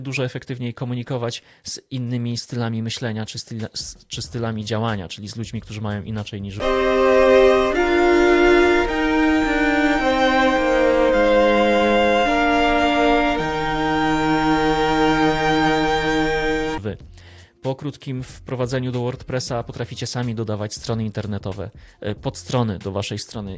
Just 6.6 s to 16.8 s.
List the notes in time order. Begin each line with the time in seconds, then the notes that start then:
6.60 C4 G4 C5 D#5
7.71 D4 F4 F5
7.77 A#4
8.87 D#4 G5
9.45 D4
9.99 C4 C5
10.56 A#3
11.12 G#3 F5
12.25 A#3 D4 A#4
13.37 D#3 D#4 G5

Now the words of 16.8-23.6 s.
wy. Po krótkim wprowadzeniu do WordPressa potraficie sami dodawać strony internetowe, e, podstrony do waszej strony